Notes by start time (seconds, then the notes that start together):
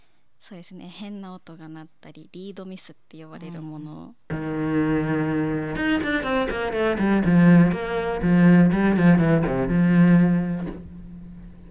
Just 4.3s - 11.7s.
4.30 D#3
5.75 D#4
6.03 D4
6.23 C4
6.50 A#3
6.72 A3
6.98 G3
7.25 F3
7.71 A#3
8.22 F3
8.72 G3
8.96 F3
9.18 E3
9.46 C3
9.68 F3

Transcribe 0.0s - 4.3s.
そうですね変な音が鳴ったりリードミスって呼ばれるもの